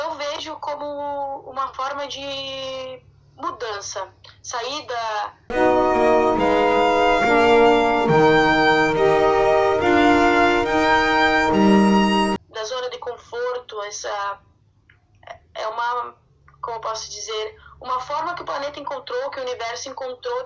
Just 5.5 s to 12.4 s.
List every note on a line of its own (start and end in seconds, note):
5.50 5.93 B3
5.50 7.22 D#4
5.50 6.36 F#4
5.50 6.39 D#5
5.93 6.36 A#3
6.36 7.22 G#3
6.36 7.22 B4
6.36 8.08 F5
7.22 8.08 A#3
7.22 8.09 D4
7.22 12.36 A#4
8.08 8.94 D#3
8.08 8.94 D#4
8.08 8.94 G5
8.94 9.79 D#4
8.94 9.78 G4
8.94 9.81 D#5
9.78 10.63 D4
9.78 10.64 F4
9.78 10.65 F5
10.63 11.49 D#4
10.63 12.36 D#4
10.63 11.51 G5
11.51 12.36 G3
11.51 12.36 A#5